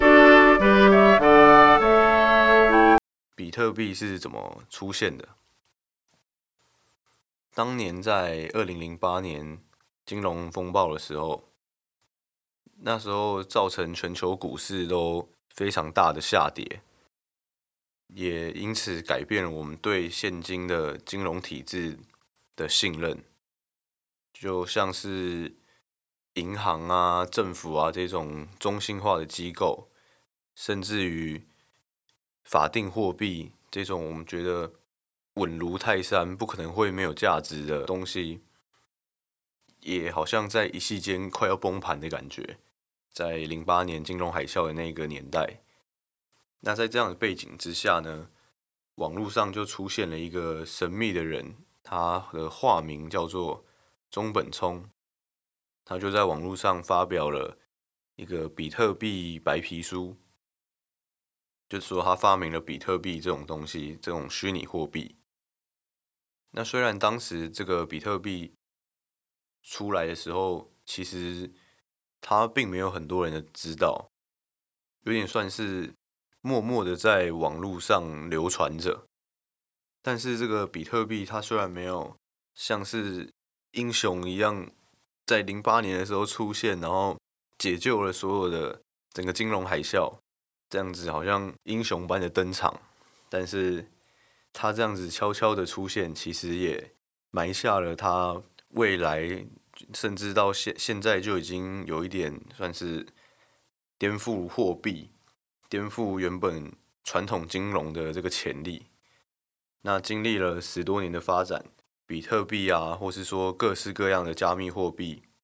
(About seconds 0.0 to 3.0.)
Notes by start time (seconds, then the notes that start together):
0.00 D4 F#4 A4 D5
0.59 G3 G4 B4
0.90 C#5 E5
1.18 D3 A4 D5 F#5
1.79 A3 C#5 E5
2.68 E4 G5